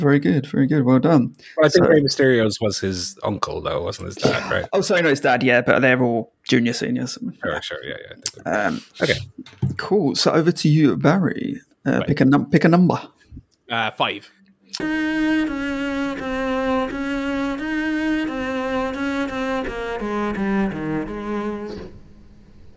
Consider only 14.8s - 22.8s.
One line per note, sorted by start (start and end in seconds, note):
14.80 15.47 D#4
15.47 16.17 C#4
16.19 16.89 C4
16.91 17.58 C#4
17.58 18.27 D#4
18.27 18.94 C4
18.94 19.28 C#4
19.28 19.63 C4
19.67 19.99 A#3
19.99 20.34 G#3
20.36 20.71 G3
20.72 21.06 D#3
21.06 21.76 G#3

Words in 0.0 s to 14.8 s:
Very good, very good. Well done. Well, I think So- Rey Mysterio's was his uncle, though, wasn't his dad, right? Oh, sorry, no, it's dad. Yeah, but they're all junior, seniors. Sure, sure, yeah, yeah. Um, Okay. Cool. So over to you, Barry. Uh, Pick a num- pick a number. Uh, five.